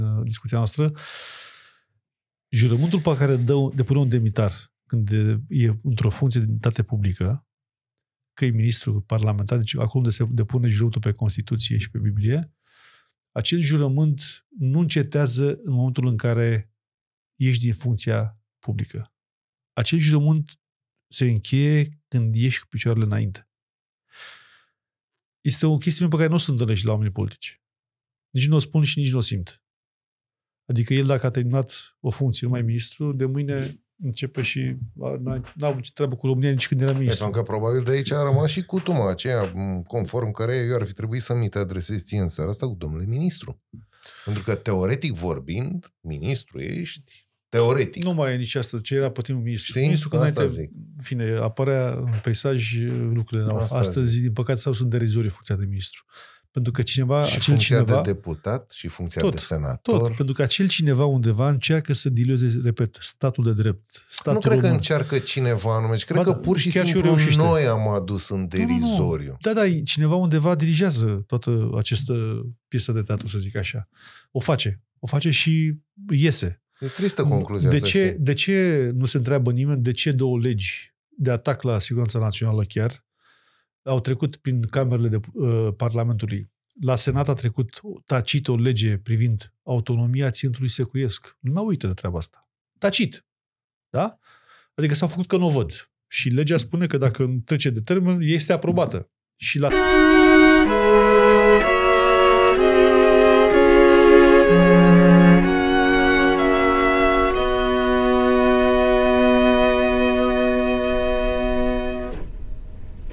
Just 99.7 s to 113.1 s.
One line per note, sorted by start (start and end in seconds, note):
99.70 100.66 D#4
99.70 100.64 D#4
99.70 100.66 F#4
99.70 100.65 F#5
100.64 101.60 G#3
100.64 101.61 G#4
100.64 101.61 B4
100.64 102.59 E5
101.63 102.55 A#3
101.63 103.51 F#4
101.63 102.56 C#5
102.55 103.50 C4
102.55 105.42 G#4
102.55 103.52 D#5
103.51 104.46 C#4
103.51 104.47 F4
103.51 105.43 C#5
104.48 105.44 F3
104.48 107.33 C#4
105.43 107.35 A#3
105.43 112.10 F#4
105.43 106.37 F#5
106.37 107.32 E5
107.34 112.11 B3
107.34 112.12 B3
107.34 112.10 D#5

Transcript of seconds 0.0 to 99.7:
uh, discuția noastră. Jurământul pe care dă, depune un demnitar când e, e într-o funcție de demnitate publică, că e ministru parlamentar, deci acolo unde se depune jurământul pe Constituție și pe Biblie, acel jurământ nu încetează în momentul în care ești din funcția publică. Acel jurământ se încheie când ieși cu picioarele înainte. Este o chestiune pe care nu o să întâlnești la oamenii politici. Nici nu o spun și nici nu o simt. Adică el, dacă a terminat o funcție numai ministru, de mâine începe și a, n-a, n-a avut treabă cu România nici când era ministru. Pentru că probabil de aici a rămas și cutuma aceea, m, conform care eu ar fi trebuit să mi te adresez ție în seara asta cu domnule ministru. Pentru că, teoretic vorbind, ministru ești, teoretic. Nu mai e nici asta, ce era pe timpul ministru. Știi? Ministru când Asta înainte, zic. în fine, apărea în peisaj lucrurile erau. Asta Astăzi, din păcate, sau sunt derizorii funcția de ministru. Pentru că cineva, și acel funcția cineva, de deputat și funcția Tot, de senator. tot, pentru că acel cineva undeva încearcă să dilueze, repet, statul de drept. Statul nu cred că român. încearcă cineva anume, ci cred Ba că da, pur și chiar și simplu reușește. noi am adus în Nu, nu, nu. derizoriu. Da, da, cineva undeva dirigează toată această piesă de teatru, să zic așa. O face. O face și iese. E tristă concluzia de asta. ce, știi? de ce nu se întreabă nimeni de ce două legi de atac la siguranța națională chiar au trecut prin camerele de, uh, Parlamentului? La Senat a trecut tacit o lege privind autonomia ținutului secuiesc. Nu mai uită de treaba asta. Tacit. Da? Adică s-au făcut că nu o văd. Și legea spune că dacă trece de termen, este aprobată. Și la